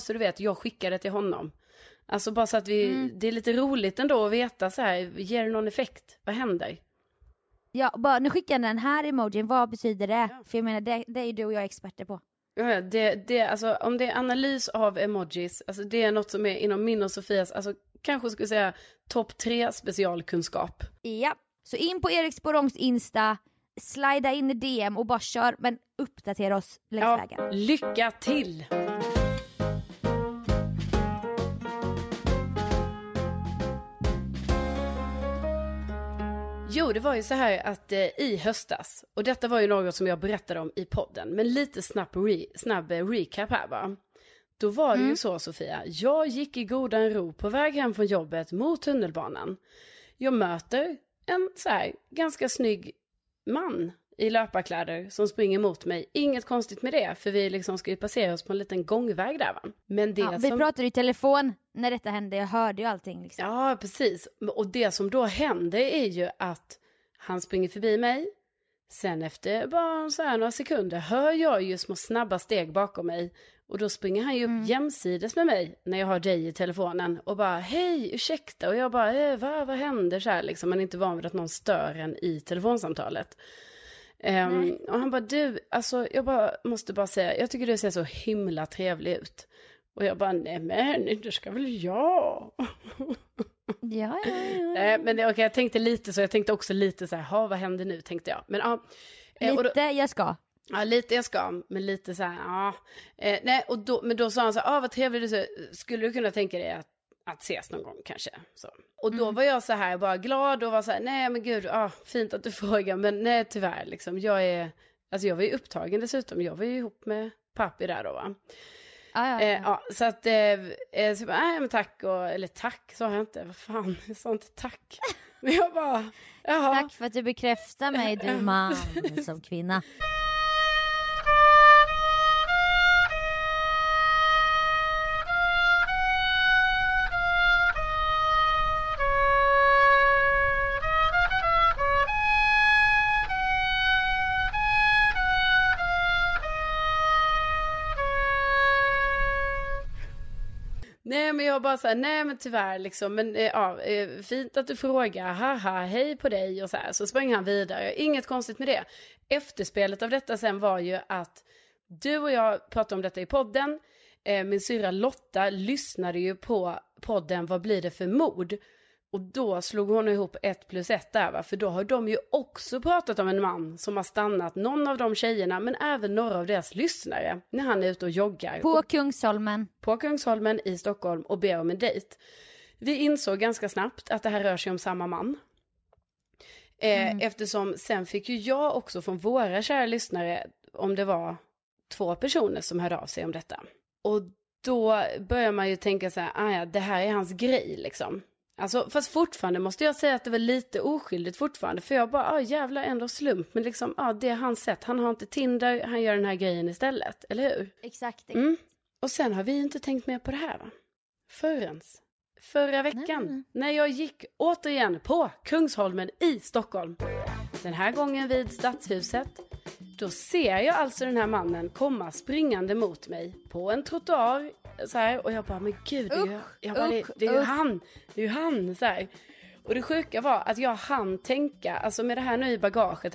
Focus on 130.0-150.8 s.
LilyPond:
\new Staff \with { instrumentName = "oboe" } { \time 4/4 \tempo 4 = 97 dis''2 d''4 dis''4 | f''4 dis''2.~ | dis''8 f''4 fis''2 f''8~ | f''8 dis''2 cis''4.~ |
cis''4. dis''8 f''16 fis''16 e''8 cis''8 gis''8~ | gis''4. fis''2 gis''8~ | gis''8 fis''4 f''4 dis''4.~ | dis''4 cis''2. | }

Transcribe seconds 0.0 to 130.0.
så du vet, jag skickade till honom. Alltså bara så att vi, Mm. det är lite roligt ändå att veta så här, ger det någon effekt? Vad händer? Ja, bara nu skickar den här emojin, vad betyder det? För jag menar det, det är ju du och jag experter på. Ja, ja, det, det, alltså, om det är analys av emojis, alltså det är något som är inom min och Sofias, alltså kanske skulle säga topp tre specialkunskap. Ja, så in på Erik Sporongs Insta, slida in i DM och bara kör, men uppdatera oss längs Ja, vägen. lycka till! Jo, det var ju så här att eh, i höstas, och detta var ju något som jag berättade om i podden, men lite snabb, re, snabb eh, recap här bara. Då var det ju så Sofia, jag gick i godan ro på väg hem från jobbet mot tunnelbanan. Jag möter en så här ganska snygg man i löparkläder som springer mot mig. Inget konstigt med det, för vi liksom ska ju passera oss på en liten gångväg där va. Men det Ja, vi som... pratade i telefon när detta hände, jag hörde ju allting liksom. Ja, precis. Och det som då händer är ju att han springer förbi mig. Sen efter bara så några sekunder hör jag ju små snabba steg bakom mig. Och då springer han ju upp jämsides med mig när jag har dig i telefonen. Och bara hej, ursäkta. Och jag bara eh, vad, vad händer så här liksom. Man är inte van vid att någon stör en i telefonsamtalet. Ehm, och han bara du, alltså jag bara måste bara säga, jag tycker du ser så himla trevlig ut. Och jag bara nej men det ska väl jag. Ja, ja, ja. Nej, men det- okej, jag tänkte lite så. Jag tänkte också lite så här, ha, vad händer nu, tänkte jag. Men ja, eh, och då, Lite jag ska. Ja, lite jag ska, men lite så här, ja. Eh, nej, och då, men då sa han så här, ah, vad trevligt du ser. Skulle du kunna tänka dig att, att ses någon gång kanske? Så. Och då var jag så här, bara glad och var så här, nej men gud, ah, fint att du frågar, men nej tyvärr, liksom, jag är, alltså jag var ju upptagen dessutom, jag var ju ihop med pappi där då va. Ja, ja, Eh, ja. så att, eh, eh, så bara, nej men tack, och, eller tack sa jag inte, vad fan, jag sa inte tack. Men jag bara, jaha. Tack för att du bekräftar mig du man som kvinna.